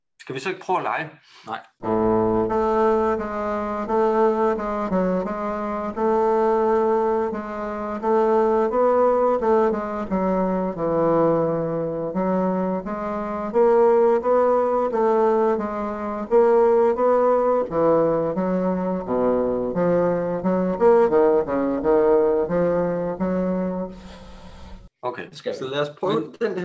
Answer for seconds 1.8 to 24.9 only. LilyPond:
\new Staff \with { instrumentName = "bassoon" } { \time 4/4 \tempo 4 = 87 a,4 a4 gis4 a4 | gis8 fis8 gis4 a2 | gis4 a4 b4 a8 gis8 | fis4 e2 fis4 |
gis4 ais4 b4 a4 | gis4 ais4 b4 e4 | fis4 b,4 f4 fis8 ais8 | dis8 cis8 dis4 f4 fis4 | }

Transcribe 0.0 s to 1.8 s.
Skal vi så ikke prøve at lege? Nej.